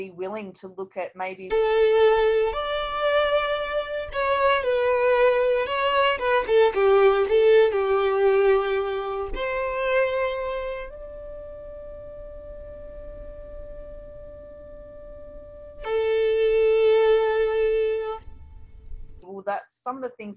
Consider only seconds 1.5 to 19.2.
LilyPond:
\new Staff \with { instrumentName = "violin" } { \time 4/4 \tempo 4 = 115 a'2 d''2~ | d''4 cis''4 b'2 | cis''4 b'8 a'8 g'4 a'4 | g'2. c''4~ |
c''2 d''2~ | d''1~ | d''2.~ d''8 a'8~ | a'1 | }